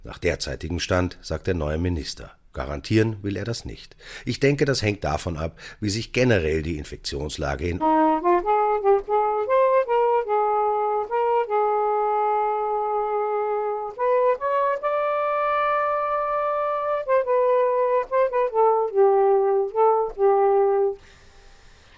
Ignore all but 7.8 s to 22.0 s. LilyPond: \new Staff \with { instrumentName = "saxophone" } { \time 4/4 \tempo 4 = 146 dis'4 f'8 gis'4 g'8 gis'4 | c''4 ais'4 gis'2 | ais'4 gis'2.~ | gis'2. b'4 |
cis''4 d''2.~ | d''2~ d''8 c''8 b'4~ | b'4 c''8 b'8 a'4 g'4~ | g'4 a'4 g'2 | }